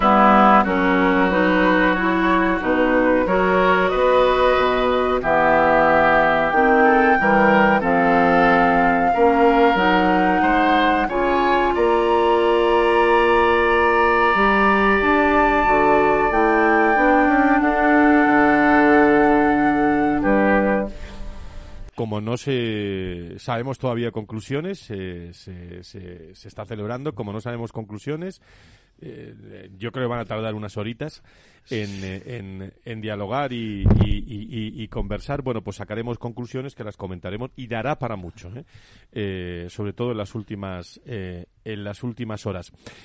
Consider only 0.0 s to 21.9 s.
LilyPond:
<<
  \new Staff \with { instrumentName = "flute" } { \time 4/4 \tempo 4 = 92 b'4 ais'4 b'4 cis''4 | b'4 cis''4 dis''2 | e''2 g''2 | f''2. fis''4~ |
fis''4 gis''4 ais''2~ | ais''2. a''4~ | a''4 g''2 fis''4~ | fis''2. b'4 | }
  \new Staff \with { instrumentName = "oboe" } { \time 4/4 e'4 fis'2.~ | fis'4 ais'4 b'2 | g'2~ g'8 a'8 ais'4 | a'2 ais'2 |
c''4 cis''4 d''2~ | d''1~ | d''2. a'4~ | a'2. g'4 | }
  \new Staff \with { instrumentName = "clarinet" } { \time 4/4 b4 cis'4 dis'4 e'4 | dis'4 fis'2. | b2 c'4 g4 | c'2 cis'4 dis'4~ |
dis'4 f'2.~ | f'2 g'2 | fis'4 e'4 d'2~ | d'1 | }
  \new Staff \with { instrumentName = "bassoon" } { \time 4/4 g4 fis2. | b,4 fis4 b4 b,4 | e2 dis4 e4 | f2 ais4 fis4 |
gis4 cis4 ais2~ | ais2 g4 d'4 | d4 a4 b8 cis'8 d'4 | d2. g4 | }
>>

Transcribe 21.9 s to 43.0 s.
Como no se sabemos todavía conclusiones, se, se, se- está celebrando. Como no sabemos conclusiones, eh, yo creo que van a tardar unas horitas en, eh, en, en dialogar y, y- y- y- y conversar. Bueno, pues sacaremos conclusiones que las comentaremos y dará para mucho, ¿eh? Eh, sobre todo en las últimas en las últimas horas.